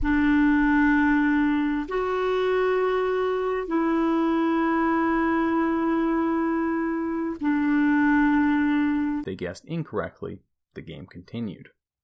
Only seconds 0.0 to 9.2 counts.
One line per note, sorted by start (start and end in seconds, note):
0.02 1.87 D4
1.88 3.67 F#4
3.67 7.36 E4
7.41 9.24 D4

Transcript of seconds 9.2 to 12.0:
they guessed incorrectly, the game continued.